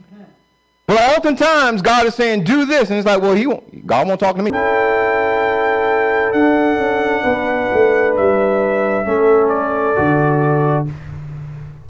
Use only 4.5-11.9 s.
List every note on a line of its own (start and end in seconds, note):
4.50 6.32 C#4
4.50 6.33 E4
4.50 7.23 A4
4.50 6.32 G5
6.32 6.77 D4
6.32 9.04 D4
6.32 8.14 F#5
6.77 7.23 C#4
7.23 7.70 B3
7.23 9.05 B4
7.72 8.17 A3
8.16 9.05 G3
8.16 9.48 E5
9.04 9.96 A3
9.04 9.95 C#4
9.04 10.88 A4
9.48 10.84 D5
9.95 10.89 D3
9.95 10.86 F#4